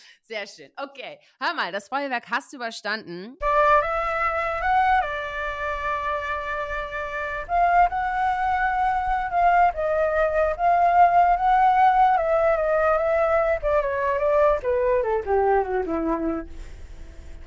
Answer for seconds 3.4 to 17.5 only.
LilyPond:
\new Staff \with { instrumentName = "flute" } { \time 4/4 \tempo 4 = 147 d''4 e''2 fis''4 | d''1~ | d''2 f''4 fis''4~ | fis''2~ fis''8 f''4 dis''8~ |
dis''4. f''2 fis''8~ | fis''4. e''4 dis''4 e''8~ | e''4 d''8 cis''4 d''4 b'8~ | b'8 a'8 g'4 fis'8 e'4. | }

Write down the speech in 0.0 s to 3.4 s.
Sehr schön. Okay, hör mal, das Feuerwerk hast du überstanden.